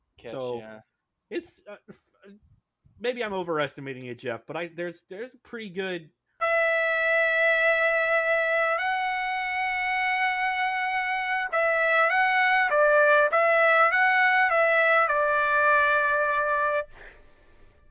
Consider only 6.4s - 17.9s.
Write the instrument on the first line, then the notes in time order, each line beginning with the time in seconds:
trumpet
6.40 E5
8.78 F#5
11.51 E5
12.09 F#5
12.70 D5
13.31 E5
13.91 F#5
14.50 E5
15.08 D5